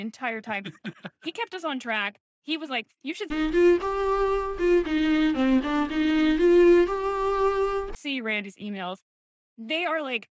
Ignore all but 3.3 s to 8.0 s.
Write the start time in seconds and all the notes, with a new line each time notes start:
3.30 D#4
3.52 F4
3.81 G4
4.58 F4
4.85 D#4
5.34 C4
5.63 D4
5.89 D#4
6.38 F4
6.86 G4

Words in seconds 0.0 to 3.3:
entire time. he kept us on track. He was like, you should